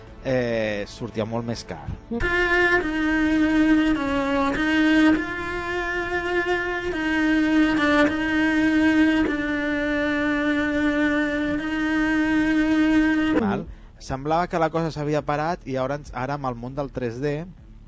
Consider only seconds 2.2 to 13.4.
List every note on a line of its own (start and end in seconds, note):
2.21 2.80 F4
2.81 3.95 D#4
3.95 4.54 C#4
4.55 5.14 D#4
5.15 6.92 F4
6.92 7.77 D#4
7.77 8.07 D4
8.07 9.25 D#4
9.26 11.59 D4
11.59 13.35 D#4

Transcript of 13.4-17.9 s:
val? semblava que la cosa s'havia parat i ara, ara amb el món del 3D